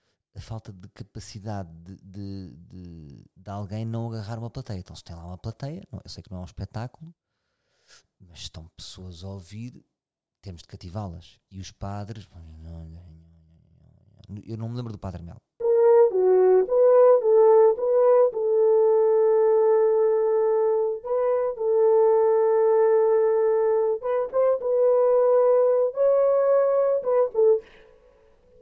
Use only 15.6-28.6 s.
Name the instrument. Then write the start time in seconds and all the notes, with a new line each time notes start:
horn
15.60 A#4
16.11 F#4
16.68 B4
17.21 A4
17.77 B4
18.32 A4
21.03 B4
21.57 A4
24.01 B4
24.32 C5
24.60 B4
25.93 C#5
27.03 B4
27.34 A4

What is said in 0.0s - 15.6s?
a falta de capacidade de, de, de, de, alguém não agarrar uma plateia. Então, se tem lá uma plateia, não, eu sei que não é um espetáculo, mas estão pessoas a ouvir, temos de cativá-las. E os padres. Eu não me lembro do Padre Mel.